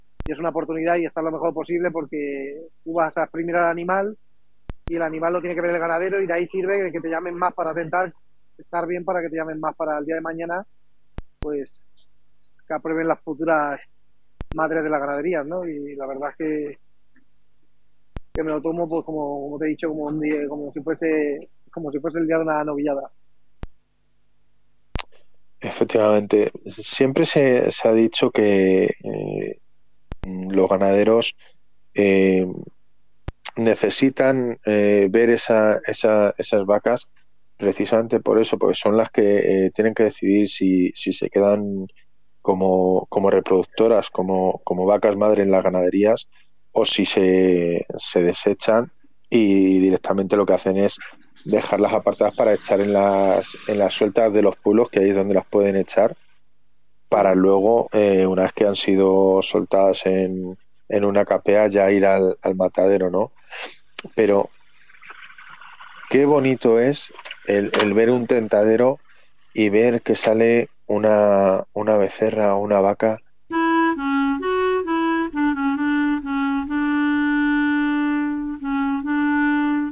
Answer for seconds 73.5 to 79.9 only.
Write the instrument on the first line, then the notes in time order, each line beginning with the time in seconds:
clarinet
73.50 E4
73.96 C#4
74.39 F#4
74.83 E4
75.33 D4
75.54 C#4
75.76 D4
76.21 C#4
76.66 D4
78.59 C#4
79.02 D4